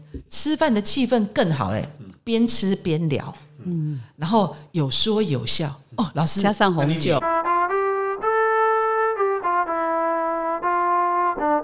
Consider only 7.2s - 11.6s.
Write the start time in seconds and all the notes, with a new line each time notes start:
7.20 E4
7.45 F4
7.69 G4
8.22 A4
9.16 G4
9.43 F4
9.67 E4
10.62 F4
11.38 D4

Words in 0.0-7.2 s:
吃饭的气氛更好嘞，边吃边聊，嗯，然后有说有笑。哦，老师。加上红酒。